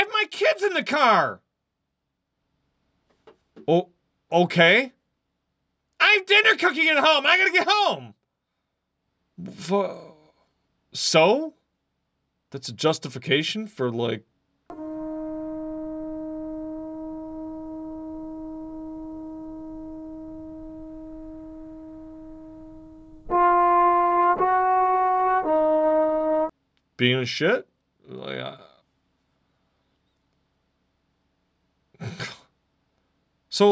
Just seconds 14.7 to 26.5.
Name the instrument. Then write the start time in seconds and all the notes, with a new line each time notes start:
trombone
14.70 D#4
23.30 F4
24.38 F#4
25.44 D#4